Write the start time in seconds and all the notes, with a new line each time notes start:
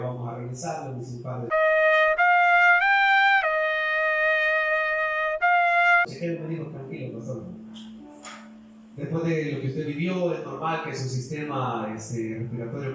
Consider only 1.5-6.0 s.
1.50 D#5
2.17 F5
2.80 G5
3.42 D#5
5.40 F5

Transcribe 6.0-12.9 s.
de me dijo, tranquilo, pastor después de lo que usted vivió, es normal que su sistema este, respiratorio